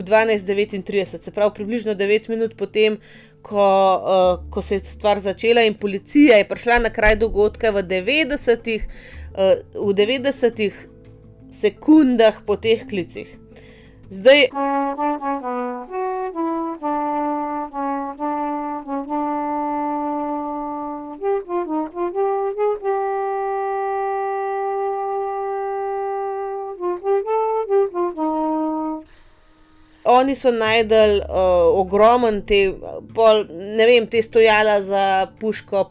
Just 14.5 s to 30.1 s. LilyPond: \new Staff \with { instrumentName = "saxophone" } { \time 4/4 \tempo 4 = 132 cis'4 d'8 cis'8 b4 fis'4 | e'4 d'2 cis'4 | d'4. cis'8 d'2~ | d'2~ d'8. g'8 f'8 dis'16~ |
dis'16 f'8 g'4 gis'8 g'4.~ g'16~ | g'1~ | g'2. f'8 g'8 | a'4 g'8 f'8 dis'2 | }